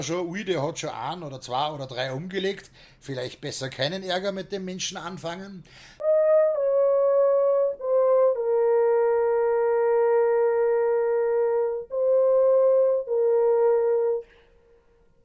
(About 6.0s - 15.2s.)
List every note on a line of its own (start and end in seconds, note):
6.00 6.55 D#5
6.55 7.73 C#5
7.79 8.35 C5
8.35 11.88 A#4
11.90 13.07 C5
13.07 14.25 A#4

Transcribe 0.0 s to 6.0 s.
schon, ui, der hat schon ein oder zwei oder drei umgelegt. Vielleicht besser keinen Ärger mit dem Menschen anfangen.